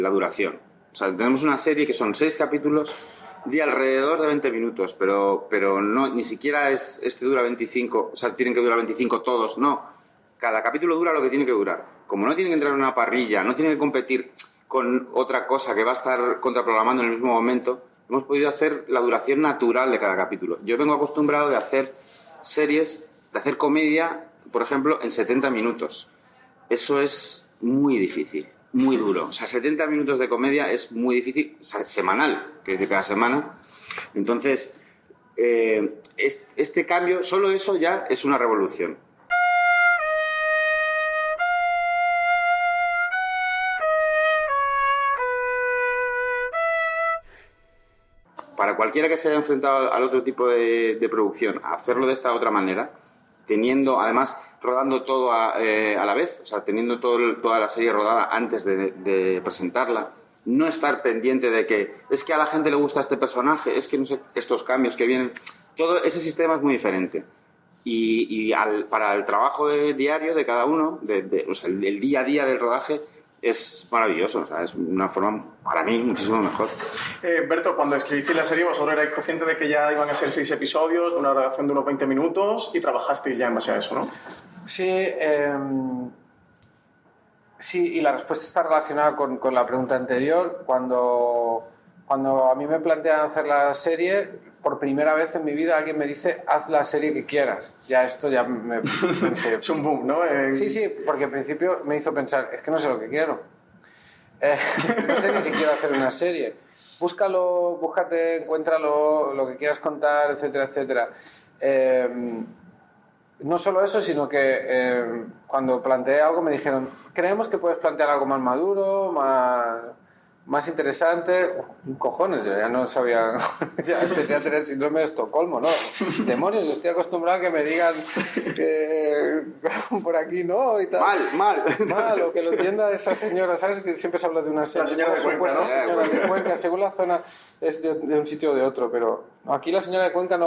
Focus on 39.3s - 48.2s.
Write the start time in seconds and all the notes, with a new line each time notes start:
39.30 F5
39.98 D#5
41.38 F5
43.11 F#5
43.80 D#5
44.48 C#5
45.17 B4
46.52 E5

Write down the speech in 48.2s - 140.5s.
Para cualquiera que se haya enfrentado al- otro tipo de, de producción, hacerlo de esta otra manera, teniendo, además, rodando todo a, eh, la vez, o sea, teniendo toda la serie rodada antes de, presentarla, no estar pendiente de que es que a la gente le gusta este personaje, es que no sé, estos cambios que vienen, todo ese sistema es muy diferente. Y, y para el trabajo diario de cada uno, o sea, el día a día del rodaje, es maravilloso, o sea, es una forma, para mí, muchísimo mejor. Eh, Berto, cuando escribisteis la serie, vosotros erais conscientes de que ya iban a ser seis episodios, de una duración de unos 20 minutos, y trabajasteis ya en base a eso, ¿no? Sí, em, sí, y la respuesta está relacionada con, con la pregunta anterior. Cuando, cuando a mí me plantean hacer la serie, por primera vez en mi vida alguien me dice, haz la serie que quieras. Ya esto ya me pensé, Es un boom, ¿no? Sí, sí, porque al principio me hizo pensar, es que no sé lo que quiero. Eh, no sé ni siquiera hacer una serie. Búscalo, búscate, encuéntralo, lo que quieras contar, etcétera, etcétera. Eh, no solo eso, sino que eh, cuando planteé algo me dijeron, creemos que puedes plantear algo más maduro, más, más interesante, cojones, yo ya no sabía, ya empecé a tener síndrome de Estocolmo, ¿no? Demonios, yo estoy acostumbrado a que me digan que por aquí no y tal. Mal, mal. Mal, o que lo entienda esa señora, ¿sabes? Que siempre se habla de una señora, señora de Cuenca, ¿no? señora de Cuenca, según la zona es de, de un sitio o de otro, pero aquí la señora de Cuenca no